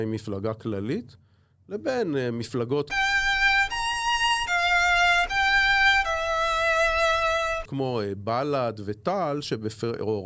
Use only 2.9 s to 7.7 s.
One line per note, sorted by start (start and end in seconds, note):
2.90 3.69 G5
3.70 4.47 A#5
4.47 5.26 F5
5.29 6.04 G5
6.04 7.62 E5